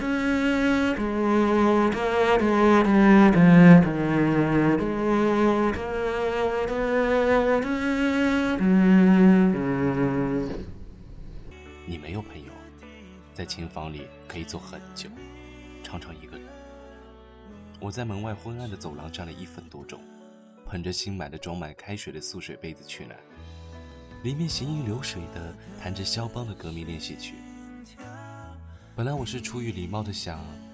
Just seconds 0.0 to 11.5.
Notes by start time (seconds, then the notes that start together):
0.00 C#4
0.97 G#3
1.93 A#3
2.40 G#3
2.85 G3
3.35 F3
3.84 D#3
4.78 G#3
5.74 A#3
6.68 B3
7.63 C#4
8.59 F#3
9.53 C#3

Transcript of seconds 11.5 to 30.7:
你没有朋友，在琴房里可以坐很久，常常一个人。我在门外昏暗的走廊站了一分多钟，捧着新买的装满开水的速水杯子取暖，里面行云流水的弹着肖邦的革命练习曲。本来我是出于礼貌的想，